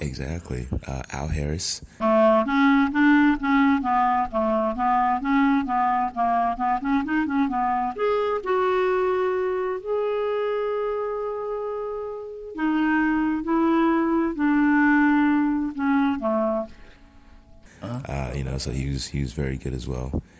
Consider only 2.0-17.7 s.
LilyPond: \new Staff \with { instrumentName = "clarinet" } { \time 4/4 \tempo 4 = 131 a4 cis'4 d'4 cis'4 | b4 a4 b4 cis'4 | b4 ais4 b8 cis'8 dis'8 cis'8 | b4 gis'4 fis'2~ |
fis'4 gis'2.~ | gis'2. dis'4~ | dis'4 e'2 d'4~ | d'2 cis'4 a4 | }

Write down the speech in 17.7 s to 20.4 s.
uh, you know, so he was he was very good as well.